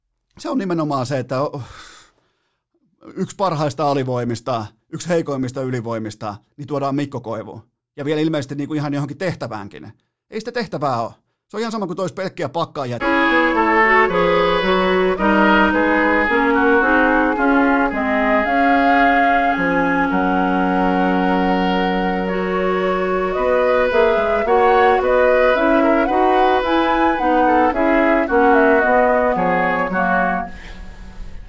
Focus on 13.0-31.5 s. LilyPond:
<<
  \new Staff \with { instrumentName = "flute" } { \time 4/4 \tempo 4 = 110 cis''1 | dis''4 b'4 ais'4 gis'4~ | gis'4 dis''4 f''2 | gis''4 fis''2.~ |
fis''4 cis''2 dis''4 | e''4 fis''4 dis''4 e''4 | fis''4 gis''4 fis''4 e''4 | fis''8 e''8 dis''4 cis''2 | }
  \new Staff \with { instrumentName = "oboe" } { \time 4/4 gis'4 a'4 b'2 | ais'4 gis'4. fis'4. | f'4 gis'2.~ | gis'4 ais'2.~ |
ais'2. b'4~ | b'4 cis''4 b'4. ais'8 | b'2~ b'8 a'8 gis'4 | fis'2 gis'4 fis'4 | }
  \new Staff \with { instrumentName = "clarinet" } { \time 4/4 e'4. fis'8 gis'4 fis'4 | dis'2 cis'4 dis'4 | cis'4 c'4 cis'2~ | cis'1~ |
cis'4 fis'2. | gis'4 fis'2 e'4 | fis'4 e'4 dis'4 e'4 | cis'4 b2 ais4 | }
  \new Staff \with { instrumentName = "bassoon" } { \time 4/4 cis'8 b8 a4 f4 fis4 | g4 gis4 ais4 c'4 | cis'4 gis4 cis'2 | f4 fis2.~ |
fis2. b4 | ais8 gis8 ais4 b4 cis'4 | dis'4 e'4 b4 cis'4 | ais4 b4 f4 fis4 | }
>>